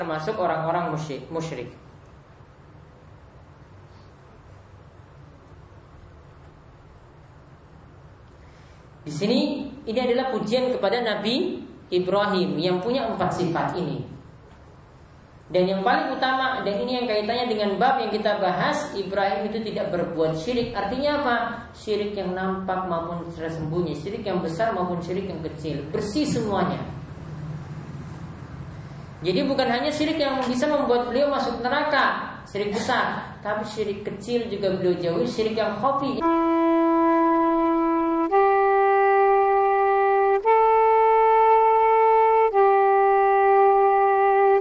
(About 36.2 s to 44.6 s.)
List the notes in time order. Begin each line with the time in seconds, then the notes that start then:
36.20 E4
38.29 G4
40.43 A4
42.50 G4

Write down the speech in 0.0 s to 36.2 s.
termasuk orang-orang musyrik. musyrik. Di sini ini adalah pujian kepada Nabi Ibrahim yang punya empat sifat ini. Dan yang paling utama dan ini yang kaitannya dengan bab yang kita bahas Ibrahim itu tidak berbuat syirik. Artinya apa? Syirik yang nampak maupun tersembunyi. Syirik yang besar maupun syirik yang kecil. Bersih semuanya. Jadi bukan hanya syirik yang bisa membuat beliau masuk neraka Syirik besar Tapi syirik kecil juga beliau jauhi Syirik yang kopi,